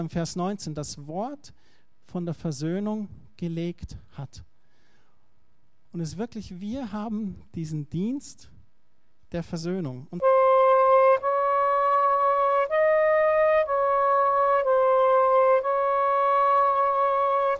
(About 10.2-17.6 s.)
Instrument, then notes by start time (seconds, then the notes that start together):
saxophone
10.20 C5
11.20 C#5
12.69 D#5
13.65 C#5
14.63 C5
15.61 C#5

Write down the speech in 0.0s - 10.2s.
im Vers 19, das Wort von der Versöhnung gelegt hat. Und es ist wirklich, wir haben diesen Dienst der Versöhnung. Und